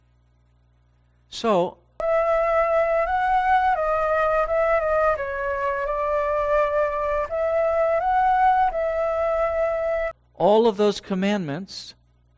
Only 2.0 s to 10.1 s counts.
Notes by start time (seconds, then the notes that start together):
2.00 E5
3.06 F#5
3.75 D#5
4.47 E5
4.80 D#5
5.16 C#5
5.86 D5
7.29 E5
8.00 F#5
8.71 E5